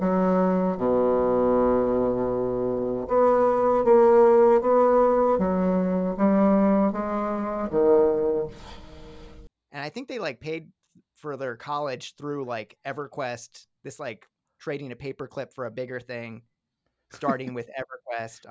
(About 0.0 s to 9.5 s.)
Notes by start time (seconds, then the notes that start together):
0.00 F#3
0.77 B2
3.08 B3
3.84 A#3
4.61 B3
5.38 F#3
6.17 G3
6.92 G#3
7.70 D#3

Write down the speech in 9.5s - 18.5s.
And I think they like paid for their college through like EverQuest, this like trading a paperclip for a bigger thing, starting with EverQuest.